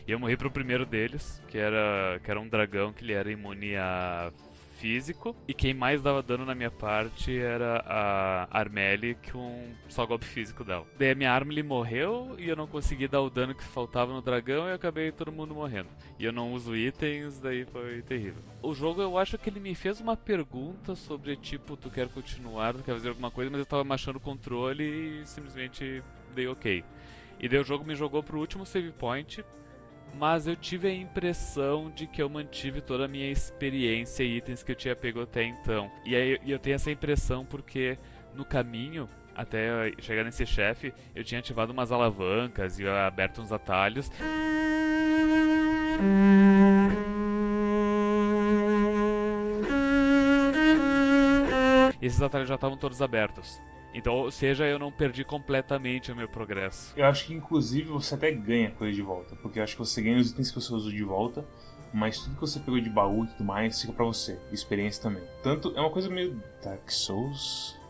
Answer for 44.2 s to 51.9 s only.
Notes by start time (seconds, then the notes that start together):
44.20 D#4
45.99 G3
46.90 G#3
49.68 C#4
50.53 D#4
50.76 C#4
51.50 C4